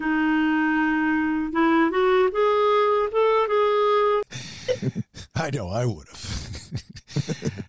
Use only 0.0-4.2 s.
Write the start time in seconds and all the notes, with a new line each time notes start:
0.00 D#4
1.52 E4
1.91 F#4
2.32 G#4
3.11 A4
3.47 G#4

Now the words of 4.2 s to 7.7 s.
I know I would have.